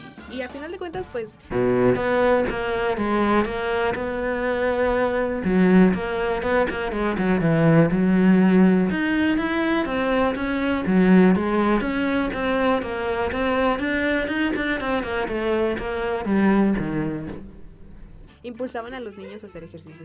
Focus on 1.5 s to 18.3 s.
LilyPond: \new Staff \with { instrumentName = "cello" } { \time 4/4 \tempo 4 = 122 b,4 b4 ais4 gis4 | ais4 b2. | fis4 ais4 b8 ais8 gis8 fis8 | e4 fis2 dis'4 |
e'4 c'4 cis'4 fis4 | gis4 cis'4 c'4 ais4 | c'4 d'4 dis'8 d'8 c'8 ais8 | a4 ais4 g4 dis4 | }